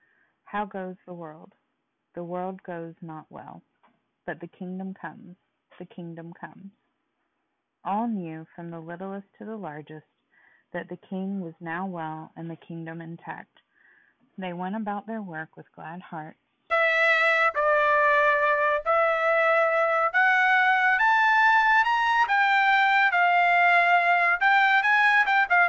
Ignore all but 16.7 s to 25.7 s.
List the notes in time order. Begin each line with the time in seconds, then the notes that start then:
16.70 E5
17.54 D5
18.85 E5
20.13 F#5
20.99 A5
21.84 A#5
22.27 G5
23.11 F5
24.40 G5
24.82 G#5
25.26 G5
25.49 F5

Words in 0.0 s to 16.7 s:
How goes the world? The world goes not well, but the kingdom comes, the kingdom comes. All knew, from the littlest to the largest, that the king was now well and the kingdom intact. They went about their work with glad hearts